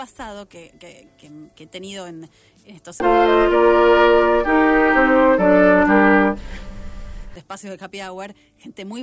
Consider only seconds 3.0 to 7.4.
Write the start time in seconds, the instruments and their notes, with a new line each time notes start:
3.00 bassoon A3, clarinet F4, oboe C5, flute F5
3.25 flute D#5
3.49 bassoon A#3, oboe A#4, flute D5
4.43 clarinet D#4, bassoon D#4, oboe G4, flute A#4
4.94 bassoon C4, flute C5
5.37 bassoon F#3, clarinet D4, oboe A4, flute D5
5.86 bassoon G3, oboe G4, flute A#4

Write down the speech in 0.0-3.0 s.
pasado que, que, que- que he tenido en, en estos